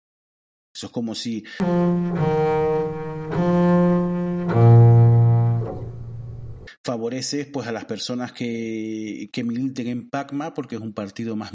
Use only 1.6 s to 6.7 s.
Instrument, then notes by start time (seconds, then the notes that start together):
double bass
1.60 F3
2.18 D#3
3.35 F3
4.52 A#2